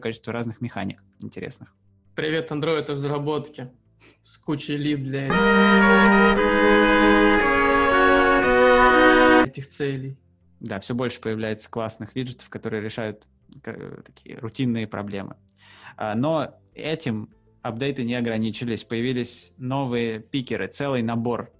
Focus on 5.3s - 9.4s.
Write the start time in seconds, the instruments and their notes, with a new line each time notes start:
5.30 cello G3 A#3, trumpet A#4, oboe D#5
5.80 oboe C#5
6.10 oboe D#5
6.35 cello G#3 D#4, trumpet G#4, oboe B4
7.39 cello A#3 C#4, oboe C#5
7.91 trumpet F#4
8.42 cello B3, oboe D#5
8.92 cello D#4